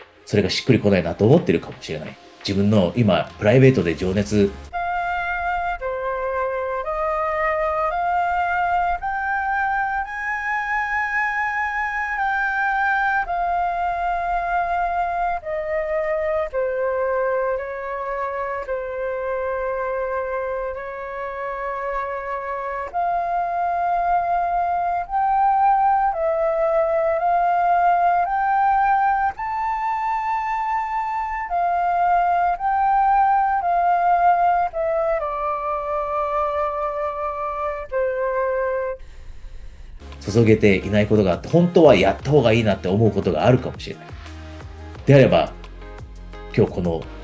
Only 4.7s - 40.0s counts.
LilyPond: \new Staff \with { instrumentName = "flute" } { \time 4/4 \tempo 4 = 56 f''4 c''4 dis''4 f''4 | g''4 gis''2 g''4 | f''2 dis''4 c''4 | cis''4 c''2 cis''4~ |
cis''4 f''2 g''4 | e''4 f''4 g''4 a''4~ | a''4 f''4 g''4 f''4 | e''8 d''2~ d''8 c''4 | }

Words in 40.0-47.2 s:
注げていないことがあって、本当はやった方がいいなって思うことがあるかもしれない。であれば、今日この